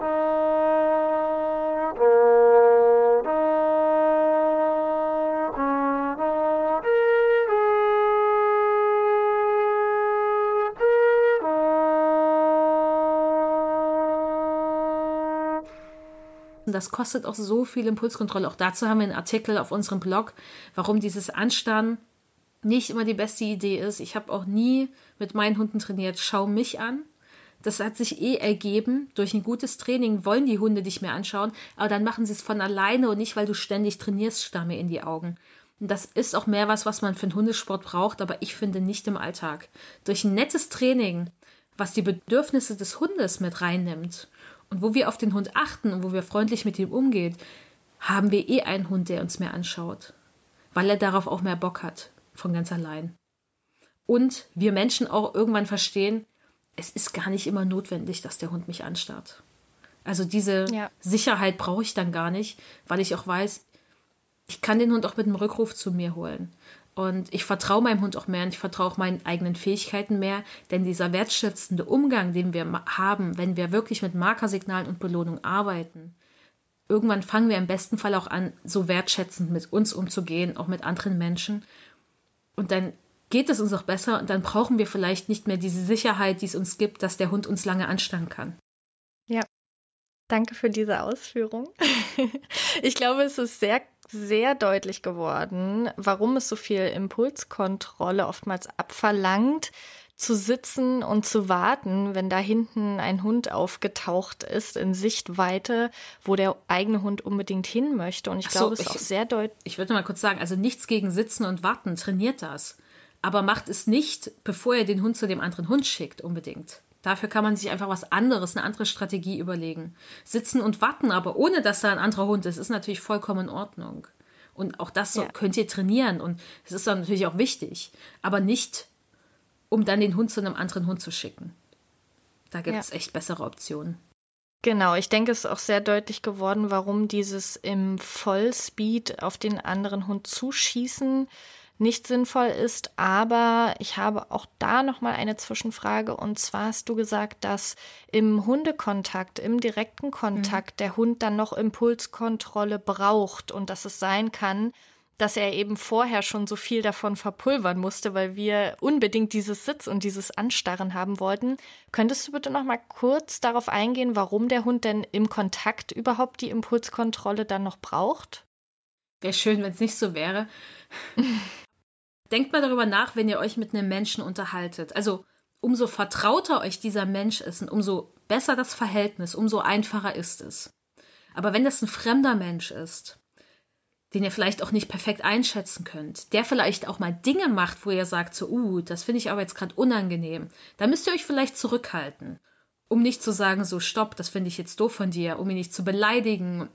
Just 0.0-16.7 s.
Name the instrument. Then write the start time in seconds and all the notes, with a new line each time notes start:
trombone
0.00 D#4
1.96 A#3
3.24 D#4
5.55 C#4
6.17 D#4
6.82 A#4
7.47 G#4
10.79 A#4
11.41 D#4